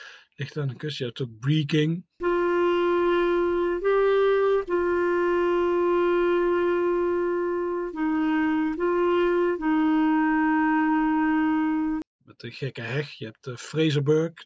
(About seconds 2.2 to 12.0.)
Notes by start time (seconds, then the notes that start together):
2.20 F4
3.81 G4
4.67 F4
7.93 D#4
8.76 F4
9.58 D#4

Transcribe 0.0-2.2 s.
Ligt aan de kust. Je hebt ook Breaking.